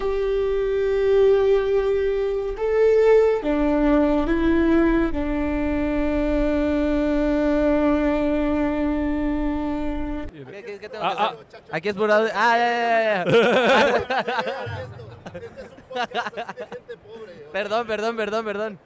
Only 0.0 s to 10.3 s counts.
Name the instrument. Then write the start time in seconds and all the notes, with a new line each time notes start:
viola
0.00 G4
2.57 A4
3.42 D4
4.26 E4
5.12 D4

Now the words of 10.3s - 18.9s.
¿Qué, qué- qué tengo Ah, que hacer? Aquí es audio. Ah, ya, ya, ya, ya. perdón, perdón, perdón, perdón.